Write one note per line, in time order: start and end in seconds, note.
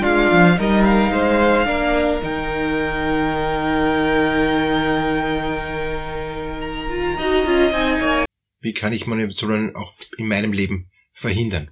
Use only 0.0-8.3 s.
0.00 0.31 G#3
0.00 0.55 D4
0.00 0.55 F4
0.00 0.58 F5
0.31 0.58 F3
0.55 1.10 G3
0.55 1.65 D#4
0.55 1.12 A#4
0.55 0.83 D#5
0.83 2.21 F5
1.10 1.65 G#3
1.10 1.67 C5
1.65 2.21 A#3
1.65 2.20 D4
1.65 7.17 A#4
2.22 7.17 D#3
2.22 6.89 D#4
2.22 6.60 G5
6.60 7.71 A#5
6.89 7.16 F4
7.17 7.45 D#4
7.17 7.46 F#4
7.17 7.99 D#5
7.45 7.71 C#4
7.45 7.72 F4
7.71 7.99 C4
7.71 8.26 D#4
7.71 8.26 G#5
8.00 8.26 A#3
8.00 8.26 C#5